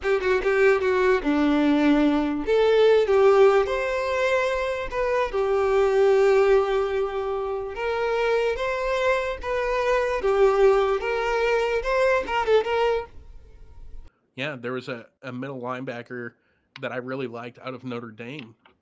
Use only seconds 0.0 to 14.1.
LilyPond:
\new Staff \with { instrumentName = "violin" } { \time 4/4 \tempo 4 = 147 g'8 fis'8 g'4 fis'4 d'4~ | d'2 a'4. g'8~ | g'4 c''2. | b'4 g'2.~ |
g'2. ais'4~ | ais'4 c''2 b'4~ | b'4 g'2 ais'4~ | ais'4 c''4 ais'8 a'8 ais'4 | }